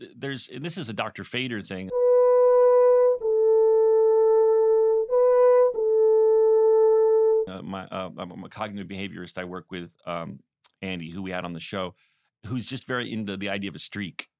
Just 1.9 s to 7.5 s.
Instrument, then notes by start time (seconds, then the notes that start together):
horn
1.90 B4
3.21 A4
5.09 B4
5.74 A4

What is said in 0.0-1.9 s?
there's and this is a Dr. Fader thing.